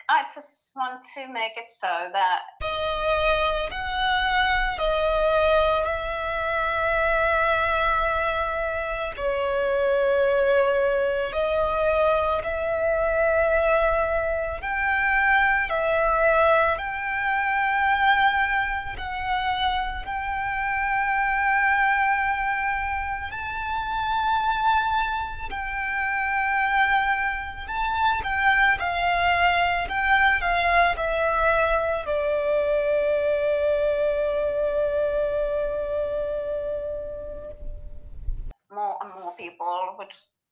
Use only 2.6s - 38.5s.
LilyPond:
\new Staff \with { instrumentName = "violin" } { \time 4/4 \tempo 4 = 55 dis''4 fis''4 dis''4 e''4~ | e''2 cis''2 | dis''4 e''2 g''4 | e''4 g''2 fis''4 |
g''2. a''4~ | a''4 g''2 a''8 g''8 | f''4 g''8 f''8 e''4 d''4~ | d''1 | }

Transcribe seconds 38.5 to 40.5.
more and more people would